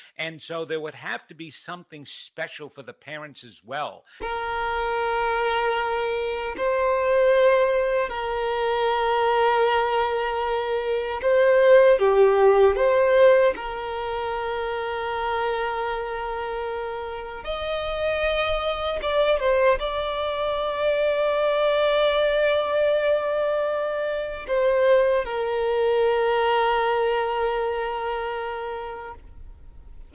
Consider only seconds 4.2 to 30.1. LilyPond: \new Staff \with { instrumentName = "violin" } { \time 4/4 \tempo 4 = 77 ais'2. c''4~ | c''4 ais'2.~ | ais'4 c''4 g'4 c''4 | ais'1~ |
ais'4 dis''2 d''8 c''8 | d''1~ | d''2 c''4 ais'4~ | ais'1 | }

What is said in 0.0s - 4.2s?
And so there would have to be something special for the parents as well.